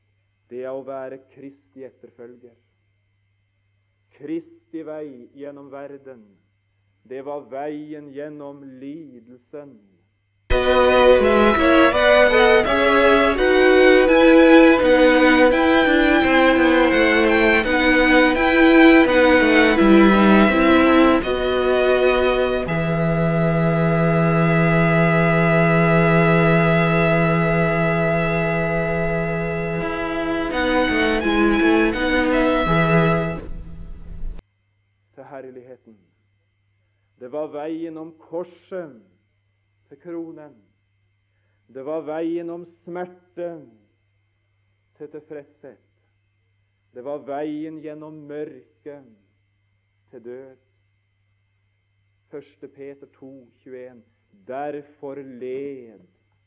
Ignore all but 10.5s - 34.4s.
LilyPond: <<
  \new Staff \with { instrumentName = "violin" } { \time 4/4 \tempo 4 = 84 dis''4 e''4 fis''4 e''4 | fis''4 gis''4 fis''4 g''4~ | g''4 fis''8 g''8 fis''4 g''4 | fis''4 e''2 dis''4~ |
dis''4 e''2.~ | e''1~ | e''1 | fis''4 gis''4 fis''8 e''4. | }
  \new Staff \with { instrumentName = "violin" } { \time 4/4 b'4. cis''8 d''8 dis''8 cis''4 | b'1 | c''2 b'2~ | b'2~ b'8 a'8 b'4~ |
b'1~ | b'1~ | b'1~ | b'1 | }
  \new Staff \with { instrumentName = "viola" } { \time 4/4 fis'4. e'8 b'8 a'8 gis'4 | fis'4 e'4 dis'4 e'4~ | e'2 dis'4 e'4 | dis'4 e'8 dis'8 e'4 fis'4~ |
fis'4 gis'2.~ | gis'1~ | gis'1 | dis'4 e'4 dis'4 gis'4 | }
  \new Staff \with { instrumentName = "cello" } { \time 4/4 b4 gis8 ais8 b4 cis'4 | dis'4 e'4 b4 e'8 d'8 | c'8 b8 a4 b4 e'4 | b8 a8 g4 c'4 b4~ |
b4 e2.~ | e1~ | e2. e'4 | b8 a8 gis8 a8 b4 e4 | }
>>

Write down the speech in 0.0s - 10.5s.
det er å være Kristi etterfølger. Kristi vei gjennom verden, det var veien gjennom lidelsen